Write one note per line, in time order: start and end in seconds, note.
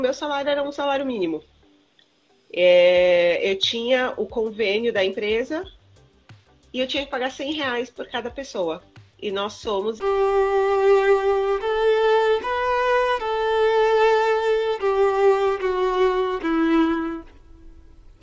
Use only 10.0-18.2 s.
10.00 11.60 G4
11.60 12.40 A4
12.43 13.19 B4
13.19 14.79 A4
14.80 15.60 G4
15.60 16.40 F#4
16.42 17.22 E4